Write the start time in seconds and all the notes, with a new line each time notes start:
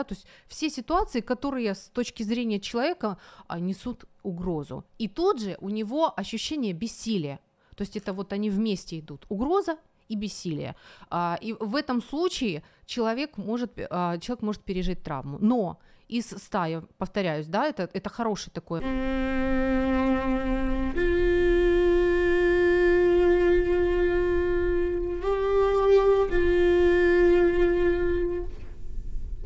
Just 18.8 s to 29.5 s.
18.80 C4
20.95 F4
25.21 G4
26.30 F4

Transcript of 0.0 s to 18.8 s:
То есть все ситуации, которые с точки зрения человека а, несут угрозу. И тут же у него ощущение бессилия. То есть это вот они вместе идут. Угроза и бессилие. А, и в этом случае человек может, а, человек может пережить травму. Но из ста, я повторяюсь, да, это, это хороший такой,